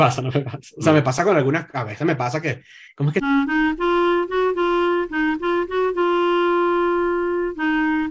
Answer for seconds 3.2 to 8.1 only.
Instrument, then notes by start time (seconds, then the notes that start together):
clarinet
3.20 C#4
3.46 D#4
3.77 F4
4.28 F#4
4.54 F4
5.09 D#4
5.39 F4
5.67 F#4
5.93 F4
7.55 D#4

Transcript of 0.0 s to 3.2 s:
pasa, no me pasa. O sea, Mm. me pasa con algunas. A veces me pasa que. ¿Cómo es que